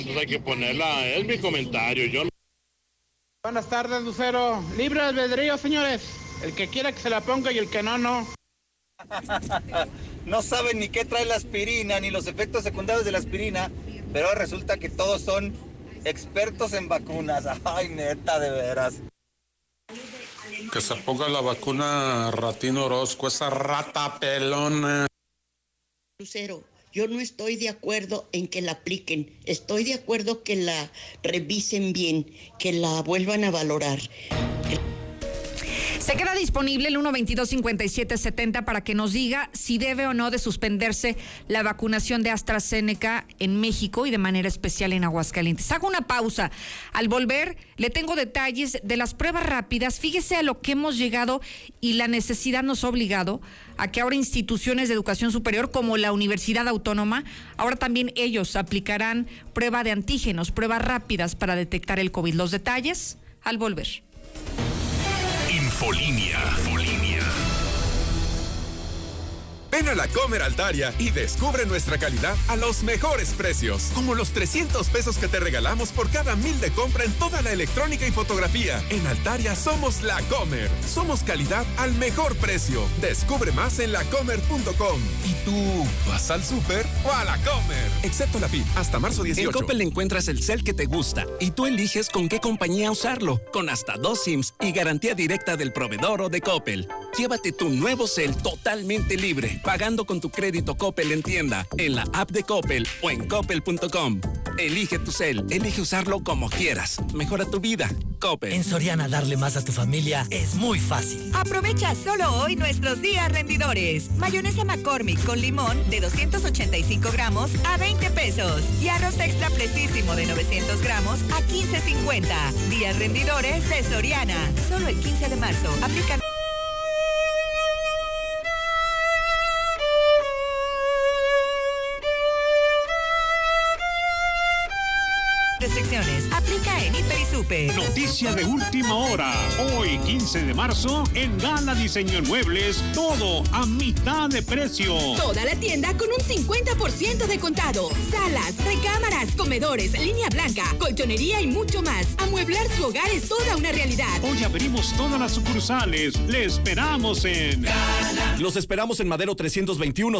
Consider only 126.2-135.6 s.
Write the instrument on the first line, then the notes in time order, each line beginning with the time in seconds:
violin
126.20 D#5
128.43 E5
129.79 D5
130.21 C#5
132.02 D5
132.87 E5
133.78 F5
134.70 G5